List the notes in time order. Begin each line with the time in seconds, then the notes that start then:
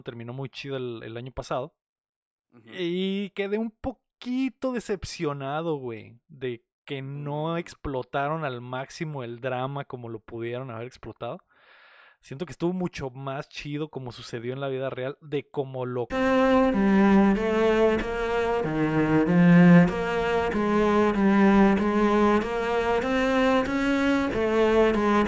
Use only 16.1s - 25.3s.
16.10 C4
16.73 G3
17.35 A3
18.00 A#3
18.63 D#3
19.26 F3
19.88 A#3
20.52 G#3
21.14 G3
21.78 G#3
22.42 A#3
23.02 C4
23.66 C#4
24.33 A3
24.94 G#3